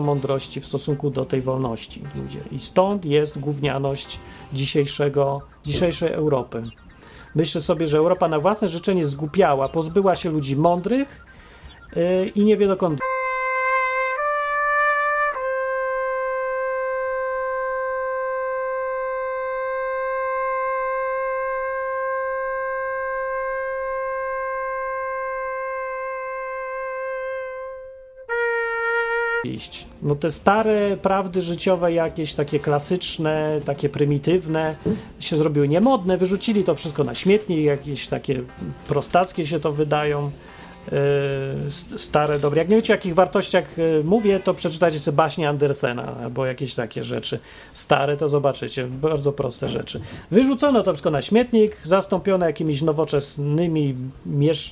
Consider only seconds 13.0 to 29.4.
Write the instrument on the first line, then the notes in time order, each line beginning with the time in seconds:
trumpet
13.00 C5
14.17 D5
15.34 C5
28.28 A#4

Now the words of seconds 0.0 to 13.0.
mądrości w stosunku do tej wolności ludzie. I stąd jest gównianość dzisiejszego, dzisiejszej Europy. Myślę sobie, że Europa na własne życzenie zgłupiała, pozbyła się ludzi mądrych yy, i nie wie dokąd